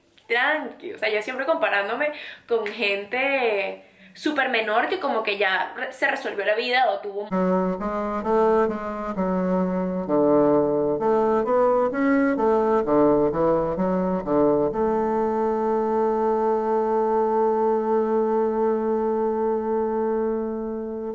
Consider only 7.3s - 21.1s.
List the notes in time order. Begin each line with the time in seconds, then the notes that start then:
7.30 F#3
7.79 G#3
8.23 A3
8.68 G#3
9.15 F#3
10.07 D3
10.99 A3
11.44 B3
11.91 C#4
12.36 A3
12.85 D3
13.32 E3
13.76 F#3
14.24 D3
14.72 A3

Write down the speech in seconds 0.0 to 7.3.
Tranqui. O sea, yo siempre comparándome con gente súper menor que como que ya se resolvió la vida o tuvo un